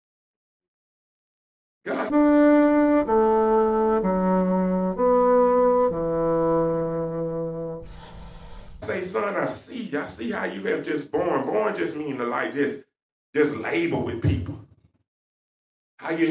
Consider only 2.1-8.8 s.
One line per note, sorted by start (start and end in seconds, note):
2.10 3.05 D4
3.06 4.01 A3
4.02 4.95 F#3
4.95 5.90 B3
5.90 7.80 E3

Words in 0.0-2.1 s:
God